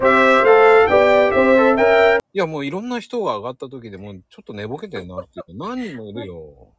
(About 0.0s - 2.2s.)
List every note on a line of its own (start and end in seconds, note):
0.00 0.42 C4
0.00 0.45 G4
0.00 0.86 C5
0.00 0.44 E5
0.42 0.86 A3
0.42 0.90 A4
0.42 0.87 F5
0.87 1.33 B3
0.87 1.56 G4
0.87 1.33 D5
0.87 1.31 G5
1.31 1.78 C4
1.31 1.74 C5
1.31 1.75 E5
1.57 1.78 A4
1.74 2.20 C#4
1.74 2.20 A#4
1.74 2.18 E5
1.74 2.20 G5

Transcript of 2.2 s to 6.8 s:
いや、もういろんな人が上がった時でもうちょっと寝ぼけてるなっていうの何人もいるよ。